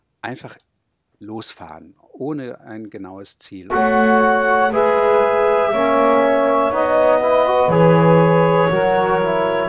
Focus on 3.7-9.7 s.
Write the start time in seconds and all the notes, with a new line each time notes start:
3.70 A3 F#4 C#5 F#5
4.71 G#3 G#4 B4 E5
5.69 A#3 C#4 C#5
6.71 B3 D#4 D#5
7.18 E4 B4
7.46 F#4
7.68 E3 G#4 C#5
8.70 F#3 F#4 A#4
9.21 E4